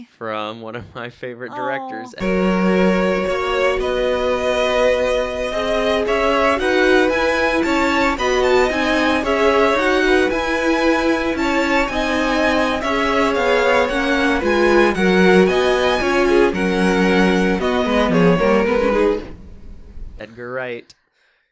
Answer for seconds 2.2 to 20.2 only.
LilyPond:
<<
  \new Staff \with { instrumentName = "violin" } { \time 4/4 \tempo 4 = 113 cis''2. dis''4~ | dis''2.~ dis''16 e''8.~ | e''16 fis''4 gis''4 a''4 b''8 a''16~ | a''16 gis''4 e''4 fis''4 gis''8.~ |
gis''4~ gis''16 a''4 gis''4.~ gis''16 | e''4 f''4 fis''4 gis''4 | fis''4 gis''2 fis''4~ | fis''4 dis''4 cis''4 b'4 | }
  \new Staff \with { instrumentName = "violin" } { \time 4/4 ais'2 cis''4 b'4~ | b'2~ b'16 dis''4 cis''8.~ | cis''16 b'2 cis''4 dis''8.~ | dis''4~ dis''16 cis''4. b'4~ b'16~ |
b'4~ b'16 cis''4 dis''4.~ dis''16 | cis''2. b'4 | ais'4 dis''4 cis''8 gis'8 ais'4~ | ais'4 fis'8 b'8 gis'8 ais'4 gis'8 | }
  \new Staff \with { instrumentName = "viola" } { \time 4/4 fis'1~ | fis'2~ fis'16 gis'4.~ gis'16~ | gis'16 fis'4 e'2 fis'8.~ | fis'16 dis'4 gis'4 fis'4 e'8.~ |
e'2~ e'16 dis'4.~ dis'16 | gis'2 cis'4 f'4 | fis'2 f'4 cis'4~ | cis'4 b4. ais8 b16 cis'16 dis'8 | }
  \new Staff \with { instrumentName = "cello" } { \time 4/4 fis2 ais4 b4~ | b2~ b16 c'4 cis'8.~ | cis'16 dis'4 e'4 cis'4 b8.~ | b16 c'4 cis'4 dis'4 e'8.~ |
e'4~ e'16 cis'4 c'4.~ c'16 | cis'4 b4 ais4 gis4 | fis4 b4 cis'4 fis4~ | fis4 b8 gis8 f8 g8 gis4 | }
>>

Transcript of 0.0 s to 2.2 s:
from one of my favorite directors, Oh.